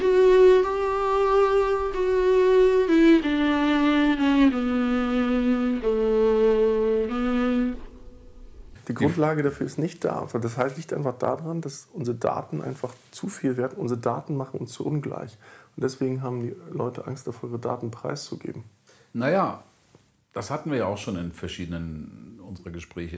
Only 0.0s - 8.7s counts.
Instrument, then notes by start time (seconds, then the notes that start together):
viola
0.00 F#4
0.63 G4
1.93 F#4
2.88 E4
3.23 D4
4.17 C#4
4.51 B3
5.82 A3
7.09 B3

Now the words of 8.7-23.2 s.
Die Grundlage dafür ist nicht da. Das heißt, liegt einfach daran, dass unsere Daten einfach zu viel werden. Unsere Daten machen uns zu ungleich. Und deswegen haben die Leute Angst davor, ihre Daten preiszugeben. Naja, das hatten wir ja auch schon in verschiedenen unserer Gespräche.